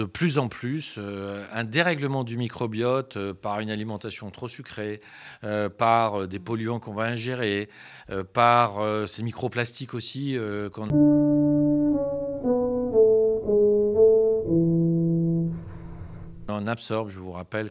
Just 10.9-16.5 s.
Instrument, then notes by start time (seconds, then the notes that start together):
tuba
10.90 D4
11.91 C#4
12.43 B3
12.91 A3
13.45 G#3
13.94 A3
14.47 E3